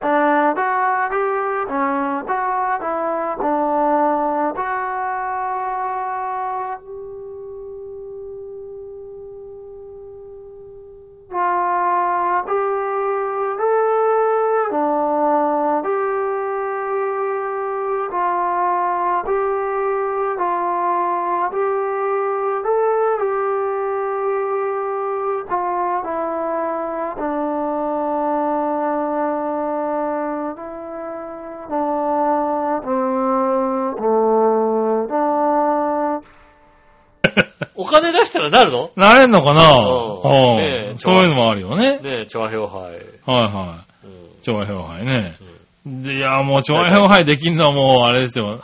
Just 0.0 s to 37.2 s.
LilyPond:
\new Staff \with { instrumentName = "trombone" } { \time 4/4 \tempo 4 = 53 d'8 fis'8 g'8 cis'8 fis'8 e'8 d'4 | fis'2 g'2~ | g'2 f'4 g'4 | a'4 d'4 g'2 |
f'4 g'4 f'4 g'4 | a'8 g'2 f'8 e'4 | d'2. e'4 | d'4 c'4 a4 d'4 | }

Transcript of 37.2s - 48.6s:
お金出したらなるの？なれんのかな？うんうんねえそういうのもあるよね。ね調和表杯。はいはうんい。調和表杯ね。でいや、もう調和表杯できんのはもう、あれですよ。